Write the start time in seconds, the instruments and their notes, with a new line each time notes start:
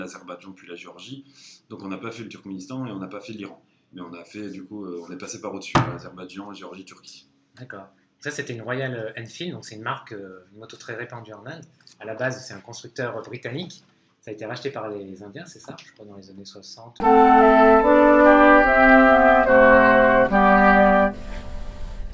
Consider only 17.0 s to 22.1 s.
17.00 bassoon A3, clarinet C4, oboe A4, flute F#5
17.41 flute E5
17.81 bassoon B3, clarinet D4, flute D5
18.24 oboe G4
18.63 bassoon C4, clarinet C4, flute E5
19.06 clarinet B3
19.45 bassoon C3, clarinet A3, oboe F#4, flute C5
20.29 bassoon G3, clarinet B3, oboe G4, flute D5